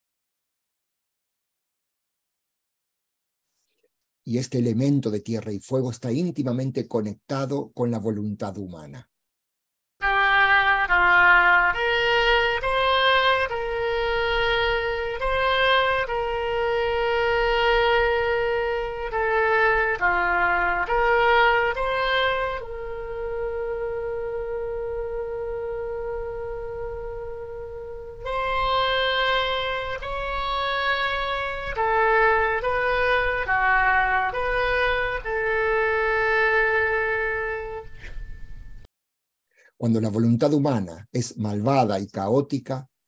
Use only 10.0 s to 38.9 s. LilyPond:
\new Staff \with { instrumentName = "oboe" } { \time 4/4 \tempo 4 = 69 g'4 f'4 ais'4 c''4 | ais'2 c''4 ais'4~ | ais'2~ ais'8 a'4 f'8~ | f'8 ais'4 c''4 ais'4.~ |
ais'1~ | ais'4 c''2 cis''4~ | cis''4 a'4 b'4 fis'4 | b'4 a'2. | }